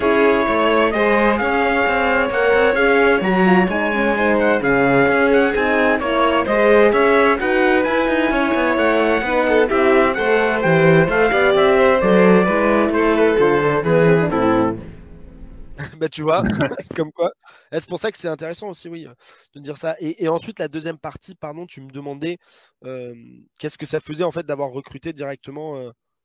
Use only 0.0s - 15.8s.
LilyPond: <<
  \new Staff \with { instrumentName = "trumpet" } { \time 4/4 \tempo 4 = 130 cis''2 dis''4 f''4~ | f''4 fis''4 f''4 ais''4 | gis''4. fis''8 f''4. fis''8 | gis''4 cis''4 dis''4 e''4 |
fis''4 gis''2 fis''4~ | fis''4 e''4 fis''4 g''4 | f''4 e''4 d''2 | c''8 b'8 c''4 b'4 a'4 | }
  \new Staff \with { instrumentName = "violin" } { \time 4/4 gis'4 cis''4 c''4 cis''4~ | cis''1~ | cis''4 c''4 gis'2~ | gis'4 cis''4 c''4 cis''4 |
b'2 cis''2 | b'8 a'8 g'4 c''2~ | c''8 d''4 c''4. b'4 | a'2 gis'4 e'4 | }
  \new Staff \with { instrumentName = "horn" } { \time 4/4 e'2 gis'2~ | gis'4 ais'4 gis'4 fis'8 f'8 | dis'8 cis'8 dis'4 cis'2 | dis'4 e'4 gis'2 |
fis'4 e'2. | dis'4 e'4 a'4 g'4 | a'8 g'4. a'4 e'4~ | e'4 f'8 d'8 b8 c'16 d'16 c'4 | }
  \new Staff \with { instrumentName = "cello" } { \time 4/4 cis'4 a4 gis4 cis'4 | c'4 ais8 c'8 cis'4 fis4 | gis2 cis4 cis'4 | c'4 ais4 gis4 cis'4 |
dis'4 e'8 dis'8 cis'8 b8 a4 | b4 c'4 a4 e4 | a8 b8 c'4 fis4 gis4 | a4 d4 e4 a,4 | }
>>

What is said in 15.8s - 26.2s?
bah tu vois, comme quoi. C'est pour ça que c'est intéressant aussi, oui, de dire ça. Et, ensuite, la deuxième partie, pardon, tu me demandais euh, qu'est-ce que ça faisait en fait d'avoir recruté directement. Euh,